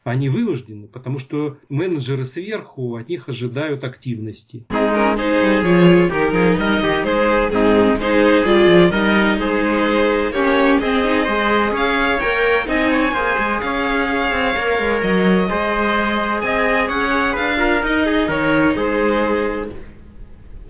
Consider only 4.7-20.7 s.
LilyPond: <<
  \new Staff \with { instrumentName = "violin" } { \time 4/4 \tempo 4 = 128 gis'8 ais'8 c''4 cis''4 ais'4 | dis''4 c''4 gis'4 c''4 | d''4 dis''4 c''2 | cis''4 dis''2 f''4 |
g''4 gis''2 f''4~ | f''2 dis''2~ | dis''4 gis''4 fis''4 f''4 | dis''4 cis''4 c''2 | }
  \new Staff \with { instrumentName = "trumpet" } { \time 4/4 dis'4 gis'2 g'8 gis'8 | ais'8 g'8 gis'4 dis'4 gis'4~ | gis'4 ais'4 gis'2 | g'4 gis'4 c''4 cis''4~ |
cis''4 dis''8 cis''8 c''4 cis''4~ | cis''2. c''4~ | c''4 dis''4 cis''4 b'8 ais'8~ | ais'8 gis'8 ais'4 gis'2 | }
  \new Staff \with { instrumentName = "viola" } { \time 4/4 c'8 cis'8 dis'4 f'4 dis'4~ | dis'2 c'4 dis'4 | f'4 dis'2. | cis'4 c'8 dis'8 gis'2 |
ais'4 dis'4 gis'2~ | gis'4 ais'2 gis'4~ | gis'2.~ gis'8 f'8 | dis'1 | }
  \new Staff \with { instrumentName = "cello" } { \time 4/4 gis4. g8 f4 dis8 f8 | g8 dis8 gis4 gis,4 gis4 | g8 f8 g4 gis2 | ais4 c'4 gis4 cis'4 |
ais4 c'4 ais8 gis8 cis'4~ | cis'8 c'8 ais8 gis8 fis4 gis4~ | gis4 c'4 cis'4 d'4 | dis'4 dis4 gis2 | }
>>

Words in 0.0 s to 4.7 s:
Они вынуждены, потому что менеджеры сверху от них ожидают активности.